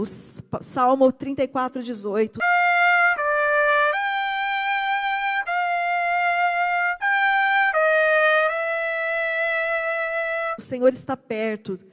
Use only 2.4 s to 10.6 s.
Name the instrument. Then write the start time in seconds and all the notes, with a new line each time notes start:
trumpet
2.40 F5
3.17 D5
3.92 G5
5.46 F5
7.00 G5
7.73 D#5
8.49 E5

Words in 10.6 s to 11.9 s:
O Senhor está perto